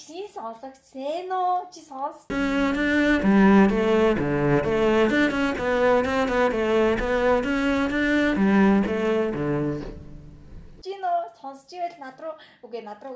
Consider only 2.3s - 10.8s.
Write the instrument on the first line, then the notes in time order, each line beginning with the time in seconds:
cello
2.30 C#4
2.75 D4
3.23 G3
3.69 A3
4.19 D3
4.64 A3
5.10 D4
5.30 C#4
5.58 B3
6.05 C4
6.28 B3
6.51 A3
6.99 B3
7.43 C#4
7.90 D4
8.36 G3
8.86 A3
9.34 D3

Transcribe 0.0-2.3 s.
шин сонсогдсэн үү? Чи сонсож